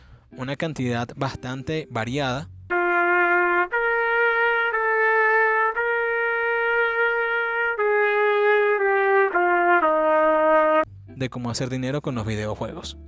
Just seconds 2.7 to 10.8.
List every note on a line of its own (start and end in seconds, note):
2.70 3.69 F4
3.72 4.72 A#4
4.72 5.74 A4
5.75 7.78 A#4
7.78 8.79 G#4
8.79 9.30 G4
9.33 9.81 F4
9.81 10.83 D#4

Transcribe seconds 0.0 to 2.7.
una cantidad bastante variada